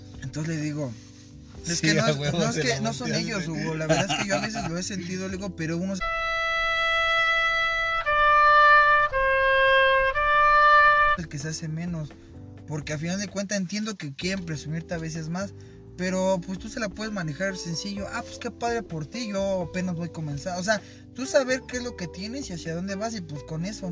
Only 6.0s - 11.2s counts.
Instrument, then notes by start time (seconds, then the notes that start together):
oboe
6.00 E5
8.05 D5
9.11 C5
10.14 D5